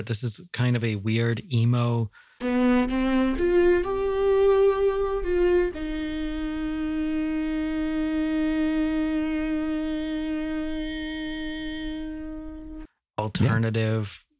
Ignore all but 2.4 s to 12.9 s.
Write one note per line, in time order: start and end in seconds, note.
2.41 2.88 B3
2.88 3.36 C4
3.37 3.84 F4
3.84 5.23 G4
5.23 5.71 F4
5.74 12.85 D#4